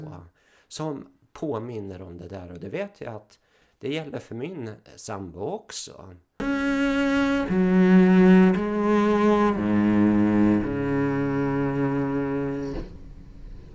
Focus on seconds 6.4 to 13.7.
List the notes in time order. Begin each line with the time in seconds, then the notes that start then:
6.40 C#4
7.49 F#3
8.55 G#3
9.56 G#2
10.63 C#3